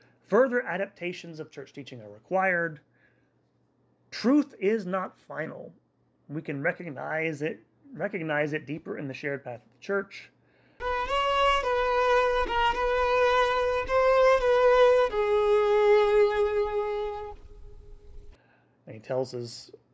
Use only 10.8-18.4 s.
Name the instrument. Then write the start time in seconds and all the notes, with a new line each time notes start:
violin
10.80 B4
11.08 C#5
11.63 B4
12.47 A#4
12.74 B4
13.87 C5
14.40 B4
15.09 G#4